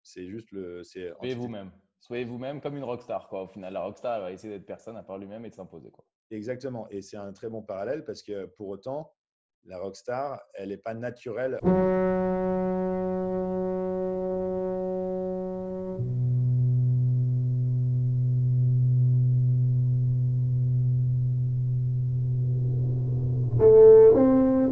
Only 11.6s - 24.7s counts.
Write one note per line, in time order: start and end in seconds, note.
11.64 15.97 F#3
15.97 23.59 B2
23.59 24.13 A3
24.14 24.69 C4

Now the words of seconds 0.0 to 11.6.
C'est juste le. Soyez vous-même. Soyez vous-même comme une rockstar. Quoi. Au final, la rockstar va essayer d'être personne à part lui-même et de s'imposer. Quoi. Exactement. Et c'est un très bon parallèle parce que pour autant, la rockstar, elle n'est pas naturelle.